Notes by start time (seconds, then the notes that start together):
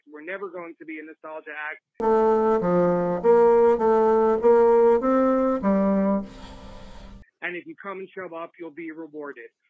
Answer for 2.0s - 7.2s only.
2.00 A3
2.60 F3
3.22 A#3
3.78 A3
4.41 A#3
5.00 C4
5.61 G3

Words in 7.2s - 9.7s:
And if you come and show up, you'll be rewarded.